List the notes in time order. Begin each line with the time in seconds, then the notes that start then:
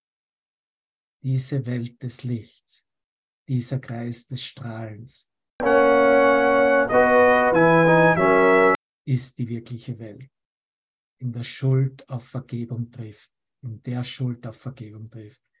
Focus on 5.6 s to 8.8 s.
5.60 A#3 C#4 C#5 F#5
6.88 B3 F#4 B4 D#5
7.51 E3 E4 G#5
7.86 D#4
8.15 F#3 C#4 A#4 E5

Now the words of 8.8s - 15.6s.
ist die wirkliche Welt, in der Schuld auf Vergebung trifft, in der Schuld auf Vergebung trifft.